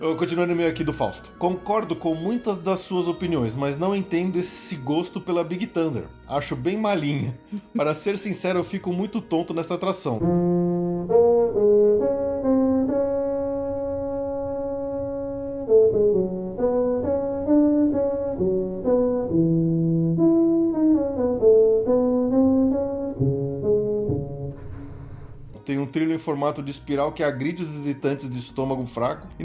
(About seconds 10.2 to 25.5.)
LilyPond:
\new Staff \with { instrumentName = "tuba" } { \time 4/4 \tempo 4 = 134 f2 ais4 gis4 | cis'4 c'4 cis'2~ | cis'1~ | cis'16 a8 gis8 fis4 b4 cis'8.~ |
cis'16 d'4 cis'4 fis4 b8.~ | b16 e2 e'4~ e'16 dis'8 | cis'8 b8 a4 b4 c'4 | cis'4 cis4 gis4 cis4 | }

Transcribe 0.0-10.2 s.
Eu continuando no meio aqui do Fausto. Concordo com muitas das suas opiniões, mas não entendo esse gosto pela Big Thunder. Acho bem malinha. Para ser sincero, eu fico muito tonto nessa atração.